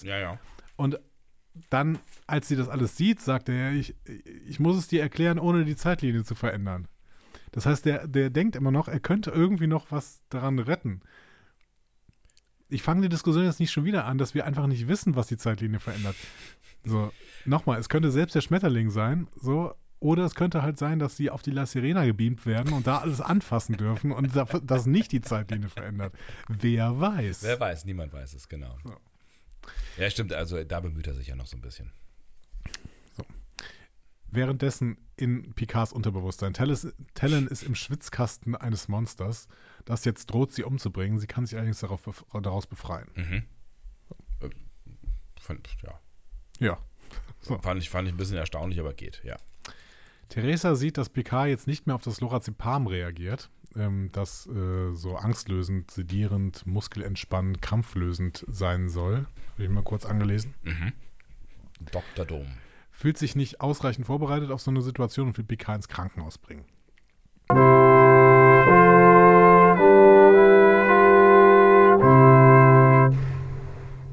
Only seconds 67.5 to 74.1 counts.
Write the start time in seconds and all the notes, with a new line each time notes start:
67.50 C3 E4 G4 C5
68.66 F3 F4 A4
69.74 G3 D4 G4 B4
70.33 E4
70.87 F4
71.99 C3 E4 C5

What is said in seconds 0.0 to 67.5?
Ja, ja. Und dann, als sie das alles sieht, sagt er, ich, ich muss es dir erklären, ohne die Zeitlinie zu verändern. Das heißt, der, der denkt immer noch, er könnte irgendwie noch was daran retten. Ich fange die Diskussion jetzt nicht schon wieder an, dass wir einfach nicht wissen, was die Zeitlinie verändert. So, nochmal, es könnte selbst der Schmetterling sein, so, oder es könnte halt sein, dass sie auf die La Sirena gebeamt werden und da alles anfassen dürfen und da- das nicht die Zeitlinie verändert. Wer weiß. Wer weiß, niemand weiß es, genau. So. Ja, stimmt, also da bemüht er sich ja noch so ein bisschen. Währenddessen in Picards Unterbewusstsein. Talon ist im Schwitzkasten eines Monsters, das jetzt droht, sie umzubringen. Sie kann sich allerdings darauf, daraus befreien. Mhm. Äh, Fand, ja. Ja. So. Fand, ich, fand ich ein bisschen erstaunlich, aber geht, ja. Theresa sieht, dass Picard jetzt nicht mehr auf das Lorazepam reagiert, ähm, das äh, so angstlösend, sedierend, muskelentspannend, krampflösend sein soll. Habe ich mal kurz angelesen. Dr. Dom. Fühlt sich nicht ausreichend vorbereitet auf so eine Situation und will Picard ins Krankenhaus bringen.